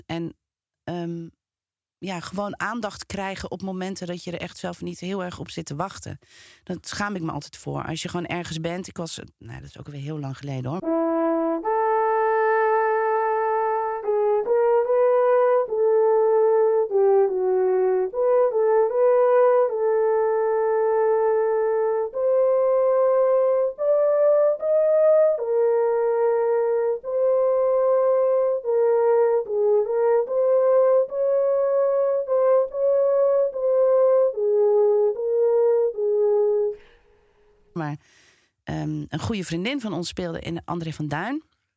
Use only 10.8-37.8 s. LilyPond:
\new Staff \with { instrumentName = "horn" } { \time 4/4 \tempo 4 = 74 e'4 a'2. | gis'8 ais'8 b'4 a'4. g'8 | fis'4 b'8 a'8 b'4 a'4~ | a'2 c''2 |
d''4 dis''4 ais'2 | c''2 ais'4 gis'8 ais'8 | c''4 cis''4. c''8 cis''4 | c''4 gis'4 ais'4 gis'4 | }